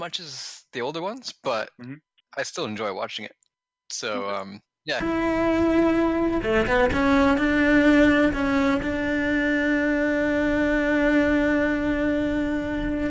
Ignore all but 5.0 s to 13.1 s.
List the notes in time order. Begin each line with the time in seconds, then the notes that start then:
5.00 E4
6.42 A3
6.66 B3
6.92 C#4
7.37 D4
8.33 C#4
8.82 D4